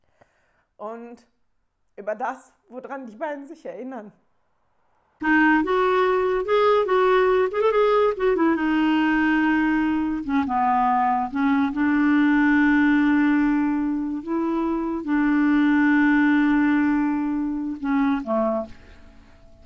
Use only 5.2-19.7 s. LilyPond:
\new Staff \with { instrumentName = "clarinet" } { \time 4/4 \tempo 4 = 143 dis'4 fis'2 gis'4 | fis'4. gis'16 a'16 gis'4 fis'8 e'8 | dis'1 | cis'8 b2 cis'4 d'8~ |
d'1~ | d'4. e'2 d'8~ | d'1~ | d'2 cis'4 a4 | }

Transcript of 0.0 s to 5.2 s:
und über das, woran die beiden sich erinnern.